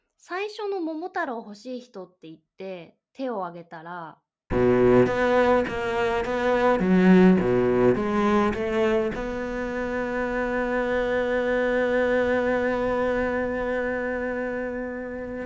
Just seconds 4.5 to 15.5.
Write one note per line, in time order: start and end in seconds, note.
4.51 5.06 B2
5.06 5.64 B3
5.67 6.24 A#3
6.24 6.79 B3
6.79 7.37 F#3
7.40 7.95 B2
7.95 8.53 G#3
8.54 9.11 A3
9.14 15.45 B3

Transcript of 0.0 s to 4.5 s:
最初の桃太郎欲しい人って言って手を挙げたら、